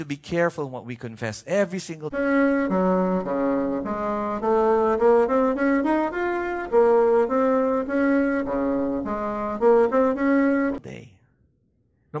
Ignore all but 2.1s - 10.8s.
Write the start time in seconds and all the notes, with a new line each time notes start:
2.12 C#4
2.69 F#3
3.24 C#3
3.84 G#3
4.41 A3
4.98 A#3
5.27 C4
5.55 C#4
5.83 D#4
6.11 F4
6.71 A#3
7.27 C4
7.87 C#4
8.45 C#3
9.04 G#3
9.59 A#3
9.90 C4
10.14 C#4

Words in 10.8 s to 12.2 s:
day. No